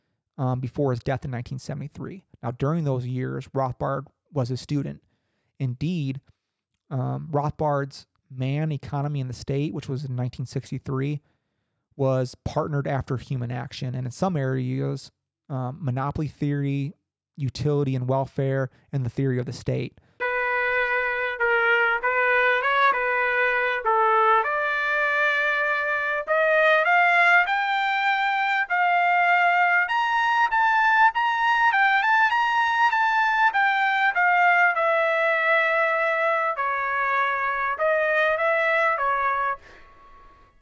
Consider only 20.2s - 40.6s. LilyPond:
\new Staff \with { instrumentName = "trumpet" } { \time 4/4 \tempo 4 = 99 b'2 ais'4 b'4 | cis''8 b'4. a'4 d''4~ | d''2 dis''4 f''4 | g''2 f''2 |
ais''4 a''4 ais''4 g''8 a''8 | ais''4 a''4 g''4 f''4 | e''2. cis''4~ | cis''4 dis''4 e''4 cis''4 | }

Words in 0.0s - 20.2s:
um, before his death in 1973. Now, during those years, Rothbard was a student. Indeed, um, Rothbard's Man, Economy, and the State, which was in 1963, was partnered after human action. And in some areas, um, monopoly theory, utility and welfare, and the theory of the state